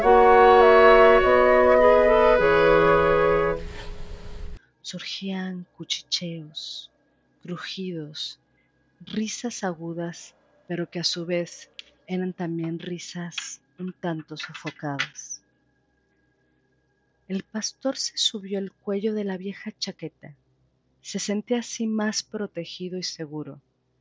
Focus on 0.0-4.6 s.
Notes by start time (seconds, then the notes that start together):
0.00 A#3 F#4 C#5 F#5
0.61 E5
1.22 B3 D#5
1.79 G#4 B4
2.07 A4
2.37 E3 G#4 C#5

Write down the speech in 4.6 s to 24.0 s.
surgían cuchicheos, crujidos, risas agudas, pero que a su vez eran también risas un tanto sofocadas. El pastor se subió el cuello de la vieja chaqueta. Se sentía así más protegido y seguro